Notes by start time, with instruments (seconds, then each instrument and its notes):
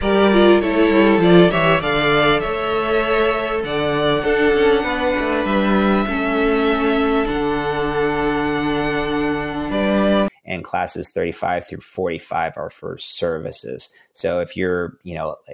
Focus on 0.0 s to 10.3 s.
0.01 cello G3, viola G4, violin A#4 D5
0.32 viola F4
0.60 cello A3, viola E4, violin A4 C#5
0.89 cello G3
1.17 cello F3, viola F4, violin D5
1.50 cello E3, viola G4, violin C#5 E5
1.80 cello D3, viola A4, violin D5 F5
2.40 cello A3, violin C#5 E5
3.63 cello D3, violin D5 F#5
4.23 cello D4, viola D4, violin A4
4.53 cello C#4
4.83 cello B3, violin B4
5.19 cello A3
5.44 cello G3, violin E5
6.06 cello A3, viola C#4, violin A4
7.24 cello D3, viola D4, violin F#5
9.69 cello G3, violin B4 D5